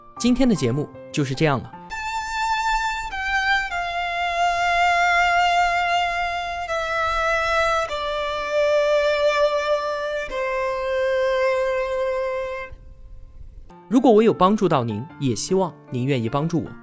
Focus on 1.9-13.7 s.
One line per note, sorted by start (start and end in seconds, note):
1.90 3.10 A5
3.11 3.70 G5
3.70 6.67 F5
6.67 7.87 E5
7.88 10.28 D5
10.29 12.69 C5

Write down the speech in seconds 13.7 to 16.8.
如果我有帮助到您，也希望您愿意帮助我。